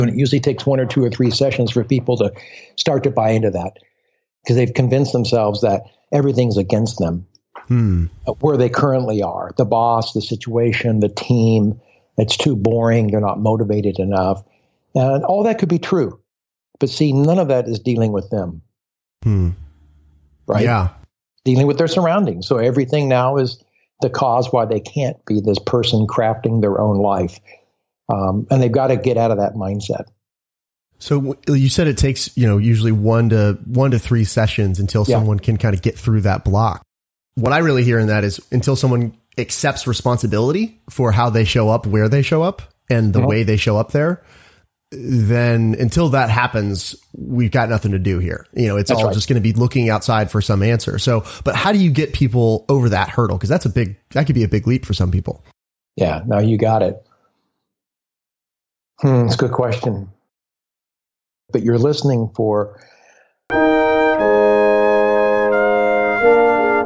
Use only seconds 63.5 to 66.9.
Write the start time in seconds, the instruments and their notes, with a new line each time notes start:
63.50 trombone D#4, tuba D#4, horn A#4, trumpet G5
64.18 tuba G#3, horn C5, trumpet G#5
65.51 trumpet F5
66.20 tuba A#3, trombone D4, horn A#4
66.57 horn G#4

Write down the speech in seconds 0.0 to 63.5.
And it usually takes one or two or three sessions for people to start to buy into that because they've convinced themselves that everything's against them hmm. where they currently are the boss, the situation, the team. It's too boring. They're not motivated enough. And all that could be true. But see, none of that is dealing with them Hmm. Right? Yeah. Dealing with their surroundings. So everything now is the cause why they can't be this person crafting their own life. Um, and they've got to get out of that mindset. So you said it takes, you know, usually one to one to three sessions until yeah. someone can kind of get through that block. What I really hear in that is until someone accepts responsibility for how they show up, where they show up, and the mm-hmm. way they show up there, then until that happens, we've got nothing to do here. You know, it's that's all right. just going to be looking outside for some answer. So, but how do you get people over that hurdle? Because that's a big, that could be a big leap for some people. Yeah, no, you got it. Hmm, it's a good question. But you're listening for